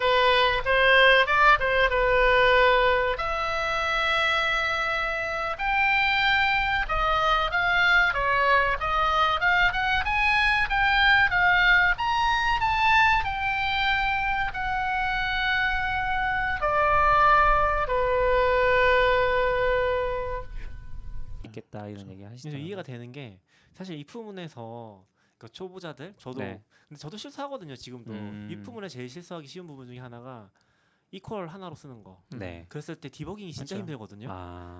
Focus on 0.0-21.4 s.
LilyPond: \new Staff \with { instrumentName = "oboe" } { \time 4/4 \tempo 4 = 94 b'4 c''4 d''8 c''8 b'4~ | b'4 e''2.~ | e''8. g''2 dis''4 f''16~ | f''8. cis''4 dis''4 f''8 fis''8 gis''16~ |
gis''8. g''4 f''4 ais''4 a''16~ | a''8. g''2 fis''4~ fis''16~ | fis''2 d''2 | b'1 | }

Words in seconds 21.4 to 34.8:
있겠다 이런 그쵸. 얘기 하시더라고요. 이해가 되는 게 사실 이 부분에서 그 초보자들 저도 네. 근데 저도 실수하거든요 지금도 음. 이 부분에 제일 실수하기 쉬운 부분 중에 하나가 이퀄 하나로 쓰는 거 네. 그랬을 때 디버깅이 진짜 맞죠. 힘들거든요 아.